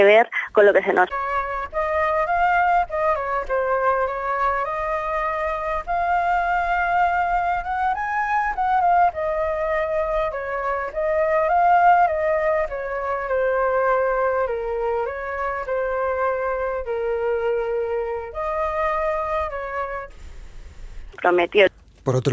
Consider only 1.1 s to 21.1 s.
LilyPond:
\new Staff \with { instrumentName = "flute" } { \time 4/4 \tempo 4 = 101 cis''4 dis''4 f''4 dis''8 cis''8 | c''4 cis''4 dis''2 | f''2. fis''8 gis''8~ | gis''8 fis''8 f''8 dis''2 cis''8~ |
cis''8 dis''4 f''4 dis''4 cis''8~ | cis''8 c''2 ais'4 cis''8~ | cis''8 c''2 ais'4.~ | ais'4 dis''2 cis''4 | }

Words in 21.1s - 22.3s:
prometió. Por otro